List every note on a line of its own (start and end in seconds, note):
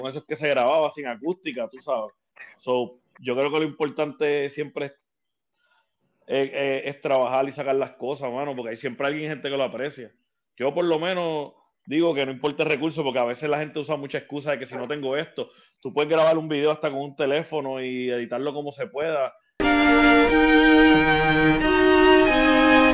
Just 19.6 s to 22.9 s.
19.60 20.27 A#3
19.60 20.27 D4
19.60 21.60 A#4
19.60 20.29 F5
20.27 21.61 D#4
20.27 20.94 D#4
20.27 21.59 G5
20.94 21.60 D#3
21.59 22.27 D#4
21.59 22.28 F#4
21.59 22.93 D#5
21.59 22.26 A#5
22.26 22.93 C4
22.26 22.93 D#4
22.26 22.92 G#5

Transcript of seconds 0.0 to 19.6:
con eso es que se grababa sin acústica, tú sabes. So, yo creo que lo importante siempre es es, es- es trabajar y sacar las cosas, mano, porque hay siempre alguien gente que lo aprecia. Yo por lo menos digo que no importa el recurso, porque a veces la gente usa mucha excusa de que si no tengo esto, tú puedes grabar un video hasta con un teléfono y editarlo como se pueda.